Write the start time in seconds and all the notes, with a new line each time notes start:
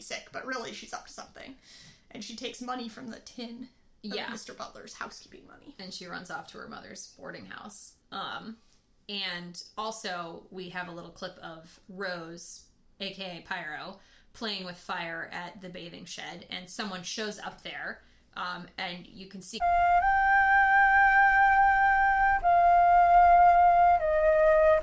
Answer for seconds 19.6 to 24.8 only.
19.60 F5
20.00 G5
22.42 F5
23.99 D#5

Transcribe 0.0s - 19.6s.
sick, but really she's up to something, and she takes money from the tin. Of Yeah. Mr. Butler's housekeeping money. and she runs off to her mother's boarding house. Um, and also, we have a little clip of Rose, aka Pyro, playing with fire at the bathing shed, and someone shows up there. Um, and you can see